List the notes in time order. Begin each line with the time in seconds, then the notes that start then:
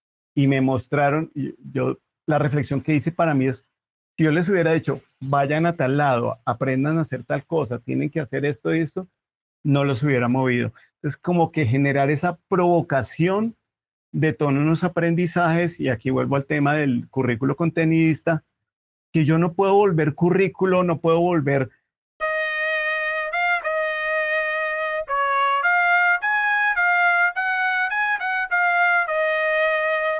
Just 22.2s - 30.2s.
22.20 D#5
23.32 F5
23.63 D#5
25.07 C#5
25.62 F5
26.21 G#5
26.75 F5
27.35 F#5
27.90 G#5
28.19 F#5
28.50 F5
29.07 D#5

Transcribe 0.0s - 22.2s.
Y me mostraron, y yo, la reflexión que hice para mí es, si yo les hubiera dicho, vayan a tal lado, aprendan a hacer tal cosa, tienen que hacer esto y esto, no los hubiera movido. Es como que generar esa provocación detona unos aprendizajes, y aquí vuelvo al tema del currículo contenidista, que yo no puedo volver currículo, no puedo volver